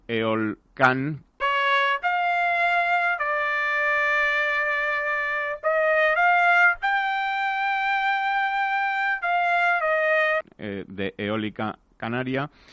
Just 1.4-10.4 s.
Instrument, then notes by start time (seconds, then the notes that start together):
trumpet
1.40 C#5
2.02 F5
3.18 D5
5.63 D#5
6.15 F5
6.82 G5
9.22 F5
9.80 D#5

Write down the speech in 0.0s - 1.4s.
EOLCAN,